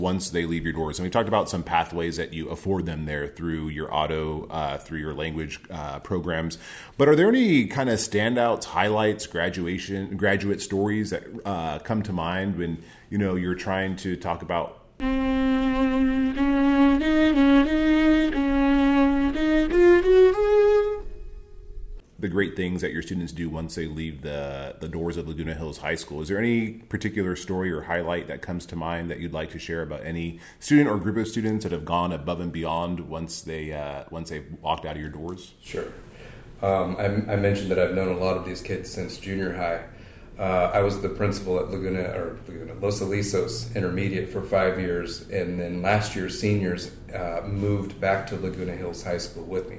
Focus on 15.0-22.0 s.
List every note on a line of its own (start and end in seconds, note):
15.00 16.33 C4
16.35 17.00 C#4
17.00 17.33 D#4
17.33 17.64 C#4
17.64 18.31 D#4
18.33 19.33 C#4
19.34 19.68 D#4
19.71 20.03 F4
20.03 20.33 F#4
20.33 20.99 G#4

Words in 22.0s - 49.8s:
the great things that your students do once they leave the the doors of Laguna Hills High School. Is there any particular story or highlight that comes to mind that you'd like to share about any student or group of students that have gone above and beyond once they uh, once they've walked out of your doors? Sure. Um, I, I, mentioned that I've known a lot of these kids since junior high. uh, I was the principal at Laguna or Laguna, Los Alisos Intermediate for five years, and then last year seniors uh, moved back to Laguna Hills High School with me.